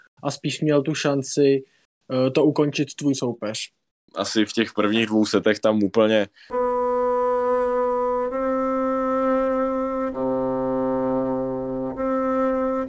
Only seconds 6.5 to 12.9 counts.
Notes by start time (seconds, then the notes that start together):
6.50 B3
8.30 C4
10.13 C3
11.95 C4